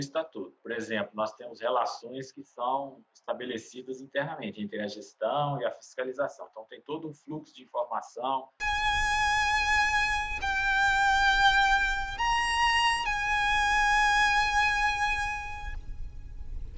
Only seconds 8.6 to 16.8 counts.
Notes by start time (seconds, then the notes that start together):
8.60 G#5
10.41 G5
12.17 A#5
13.05 G#5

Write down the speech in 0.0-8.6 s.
estatuto. Por exemplo, nós temos relações que são estabelecidas internamente entre a gestão e a fiscalização. Então, tem todo um fluxo de informação,